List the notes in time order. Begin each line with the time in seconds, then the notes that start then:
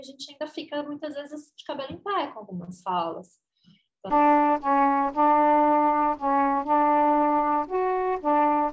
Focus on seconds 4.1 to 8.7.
4.10 D4
4.60 C#4
5.13 D4
6.17 C#4
6.63 D4
7.67 F#4
8.20 D4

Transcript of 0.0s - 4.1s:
gente ainda fica muitas vezes de cabelo em pé com algumas falas. Então,